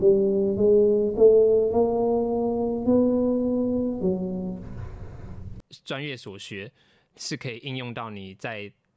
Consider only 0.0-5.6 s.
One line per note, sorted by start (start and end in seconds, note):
0.00 0.56 G3
0.56 1.14 G#3
1.16 1.71 A3
1.71 2.85 A#3
2.85 4.00 B3
4.00 4.58 F#3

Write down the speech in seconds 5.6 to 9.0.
专业所学是可以应用到你在